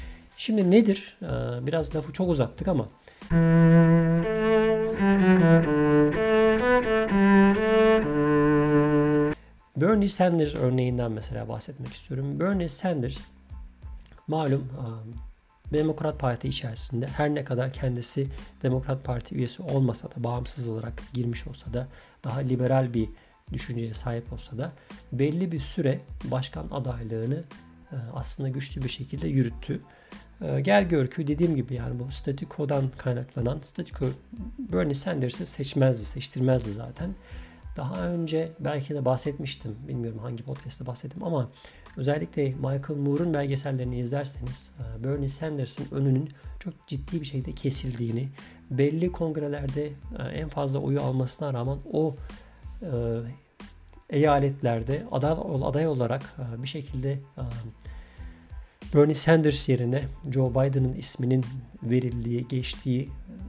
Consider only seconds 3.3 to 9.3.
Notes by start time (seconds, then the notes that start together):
3.31 E3
4.22 A3
4.98 G3
5.20 F#3
5.40 E3
5.64 D3
6.15 A3
6.59 B3
6.83 A3
7.11 G3
7.55 A3
8.02 D3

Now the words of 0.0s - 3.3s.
Şimdi nedir? E, biraz lafı çok uzattık ama